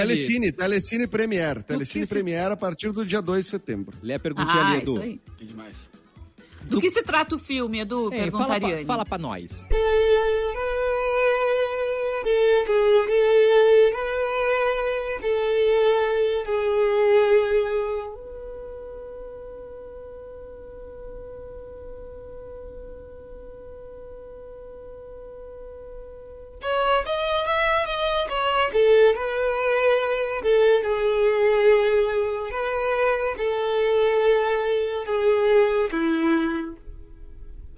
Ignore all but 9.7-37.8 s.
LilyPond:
\new Staff \with { instrumentName = "violin" } { \time 4/4 \tempo 4 = 71 a'4 b'2 a'8 gis'8 | a'4 b'4. a'4. | gis'2 b'2~ | b'1~ |
b'1 | cis''8 dis''8 e''8 dis''8 cis''8 a'8 b'4~ | b'8 a'8 gis'2 b'4 | a'2 gis'4 e'4 | }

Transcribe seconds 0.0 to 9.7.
Telecine, Telecine Premiere. Telecine Premiere a partir do dia 2 de setembro. Lê a perguntinha Ah, ali, Edu. isso aí. Que demais. Do que se trata o filme, Edu? Ei, Pergunta a fala, pra, Ariane. fala pra nós.